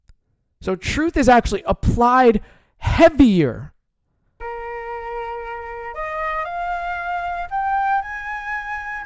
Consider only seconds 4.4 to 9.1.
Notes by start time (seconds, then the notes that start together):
4.40 A#4
5.94 D#5
6.44 F5
7.50 G5
8.01 G#5